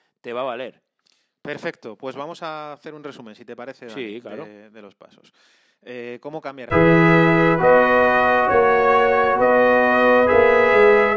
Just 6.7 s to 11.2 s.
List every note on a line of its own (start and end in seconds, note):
6.70 7.59 E3
6.70 7.58 G#4
6.70 8.46 B4
6.70 7.60 E5
7.58 8.48 B3
7.58 10.26 F#4
7.58 8.49 D#5
8.46 9.39 A#3
8.46 9.36 C#5
8.46 9.38 C#5
9.37 10.29 B3
9.37 11.16 B4
9.37 10.27 D#5
10.26 10.72 A#3
10.26 11.16 G#4
10.26 11.16 E5
10.72 11.16 G#3